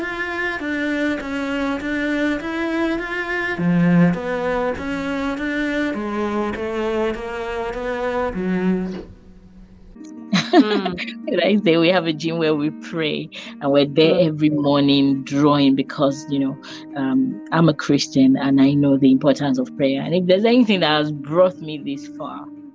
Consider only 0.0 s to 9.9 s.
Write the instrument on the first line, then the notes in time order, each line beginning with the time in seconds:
cello
0.00 F4
0.59 D4
1.20 C#4
1.80 D4
2.40 E4
2.99 F4
3.58 F3
4.14 B3
4.78 C#4
5.37 D4
5.94 G#3
6.55 A3
7.14 A#3
7.73 B3
8.33 F#3